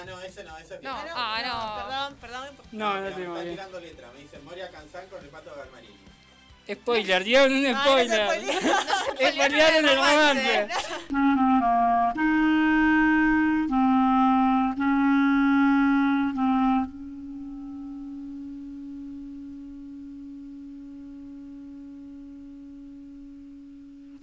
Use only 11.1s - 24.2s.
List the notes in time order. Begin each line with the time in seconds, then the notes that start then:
11.10 C#4
11.35 C4
11.60 A#3
12.15 D#4
13.68 C4
14.77 C#4
16.33 C4
16.85 C#4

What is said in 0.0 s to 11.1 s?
no, ese no, ese es No, bien. ah, no. Perdón, perdón. No, no tengo Está tirando letra. Me dicen Moria Kazán con el pato Galmarini. Spoiler, dieron un Ah, spoiler. spoilea. Spoilearon el romance.